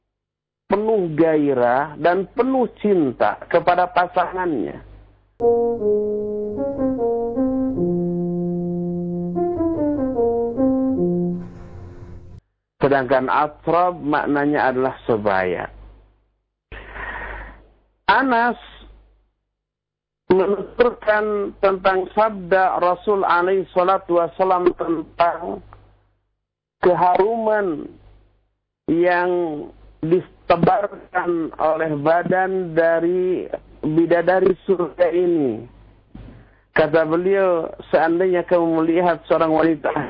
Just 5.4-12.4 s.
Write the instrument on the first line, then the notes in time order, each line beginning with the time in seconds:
tuba
5.40 A#3
5.79 G#3
6.56 C#4
6.77 C4
6.97 A#3
7.35 C4
7.76 F3
9.35 F4
9.56 E4
9.76 D4
9.97 C4
10.15 A#3
10.57 C4
10.96 F3